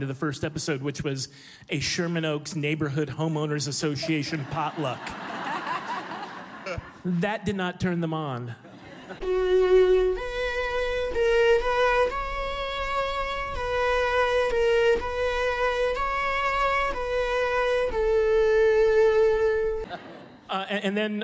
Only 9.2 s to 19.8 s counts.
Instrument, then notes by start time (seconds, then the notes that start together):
viola
9.22 F#4
10.16 B4
11.14 A#4
11.61 B4
12.09 C#5
13.55 B4
14.50 A#4
14.99 B4
15.95 C#5
16.93 B4
17.91 A4